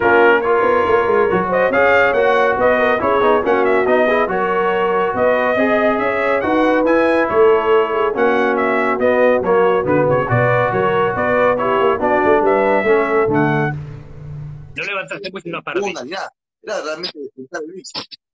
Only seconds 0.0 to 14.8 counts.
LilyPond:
<<
  \new Staff \with { instrumentName = "trumpet" } { \time 4/4 \tempo 4 = 140 ais'4 cis''2~ cis''8 dis''8 | f''4 fis''4 dis''4 cis''4 | fis''8 e''8 dis''4 cis''2 | dis''2 e''4 fis''4 |
gis''4 cis''2 fis''4 | e''4 dis''4 cis''4 b'8 cis''8 | d''4 cis''4 d''4 cis''4 | d''4 e''2 fis''4 | }
  \new Staff \with { instrumentName = "horn" } { \time 4/4 f'4 ais'2~ ais'8 c''8 | cis''2 b'8 ais'8 gis'4 | fis'4. gis'8 ais'2 | b'4 dis''4 cis''4 b'4~ |
b'4 a'4. gis'8 fis'4~ | fis'1 | b'4 ais'4 b'4 g'4 | fis'4 b'4 a'2 | }
  \new Staff \with { instrumentName = "trombone" } { \time 4/4 cis'4 f'2 fis'4 | gis'4 fis'2 e'8 dis'8 | cis'4 dis'8 e'8 fis'2~ | fis'4 gis'2 fis'4 |
e'2. cis'4~ | cis'4 b4 ais4 b4 | fis'2. e'4 | d'2 cis'4 a4 | }
  \new Staff \with { instrumentName = "tuba" } { \time 4/4 ais4. b8 ais8 gis8 fis4 | cis'4 ais4 b4 cis'8 b8 | ais4 b4 fis2 | b4 c'4 cis'4 dis'4 |
e'4 a2 ais4~ | ais4 b4 fis4 d8 cis8 | b,4 fis4 b4. ais8 | b8 a8 g4 a4 d4 | }
>>